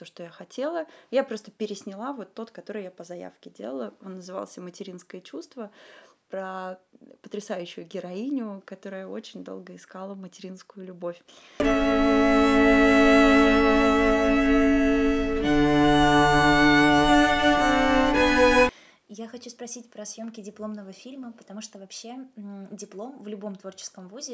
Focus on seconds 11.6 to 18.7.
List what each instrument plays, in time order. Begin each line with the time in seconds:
11.60 cello A3, viola C#4, violin A4 E5
15.41 cello D3, viola D4, violin F#5
17.08 cello D4
17.59 cello C4
18.13 cello B3, violin B4 G#5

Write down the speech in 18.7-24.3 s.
Я хочу спросить про съемки дипломного фильма, потому что вообще диплом в любом творческом вузе